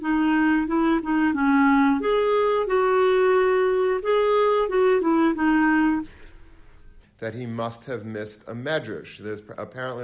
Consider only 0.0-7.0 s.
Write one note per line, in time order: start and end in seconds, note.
0.00 0.67 D#4
0.67 1.00 E4
1.02 1.33 D#4
1.33 2.00 C#4
2.00 2.66 G#4
2.66 4.00 F#4
4.02 4.68 G#4
4.68 5.01 F#4
5.01 5.34 E4
5.34 6.01 D#4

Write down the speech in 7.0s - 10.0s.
that he must have missed a medrash. There's, apparently,